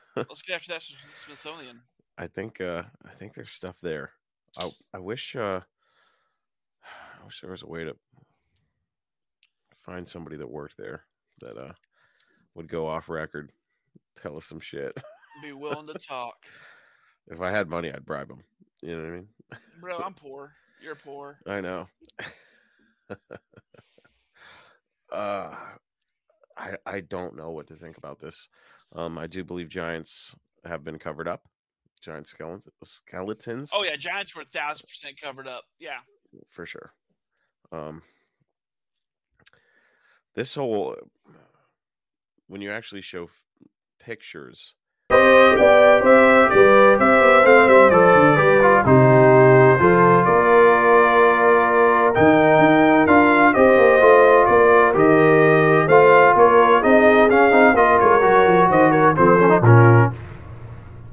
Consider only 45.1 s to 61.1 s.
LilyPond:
<<
  \new Staff \with { instrumentName = "trumpet" } { \time 4/4 \tempo 4 = 128 dis''4 g''4 e''4 d''4 | e''4 f''8 e''8 d''2 | c''2. d''4~ | d''2. g''4~ |
g''4 f''4 dis''2 | d''4 dis''2 f''4 | cis''4 dis''4 f''4 dis''8 cis''8~ | cis''4 dis''8 cis''8 c''4 ais'4 | }
  \new Staff \with { instrumentName = "horn" } { \time 4/4 c''4 d''4 c''4 b'4 | c''2. b'4 | g'2 a'4 ais'4~ | ais'1~ |
ais'2 c''2 | ais'2. c''4 | ais'4 gis'2 ais'4~ | ais'4 c''8 ais'8 a'4 f'4 | }
  \new Staff \with { instrumentName = "trombone" } { \time 4/4 g'1~ | g'4 c'4 a'4 g'8 f'8 | dis'2 f'2~ | f'2. dis'4~ |
dis'4 f'4 g'4 f'4~ | f'4 g'2 f'4~ | f'4 dis'4 cis'8 dis'8 f'4 | fis'2 c'8 cis'16 dis'16 cis'4 | }
  \new Staff \with { instrumentName = "tuba" } { \time 4/4 c'4 b4 c'4 g4 | c'8 b8 a8 g8 f8 d8 g4 | c2 f4 ais4~ | ais2. dis4 |
dis'4 d'4 c'8 ais8 a4 | ais4 dis2 a4 | ais4 c'4 cis'8 c'8 ais8 gis8 | fis8 f8 dis4 f4 ais,4 | }
>>